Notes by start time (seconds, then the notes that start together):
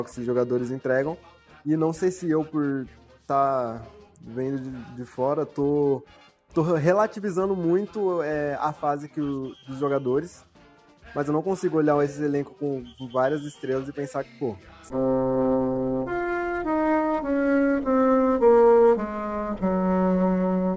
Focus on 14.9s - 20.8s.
14.90 C3
16.06 F4
16.64 D#4
17.22 C#4
17.84 C4
18.39 A#3
18.96 G#3
19.61 F#3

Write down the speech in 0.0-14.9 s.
que esses jogadores entregam. E não sei se eu, por estar tá vendo de, de, fora, tô, tô relativizando muito é, a fase que o, dos jogadores. Mas eu não consigo olhar esse elenco com, várias estrelas e pensar que, pô, os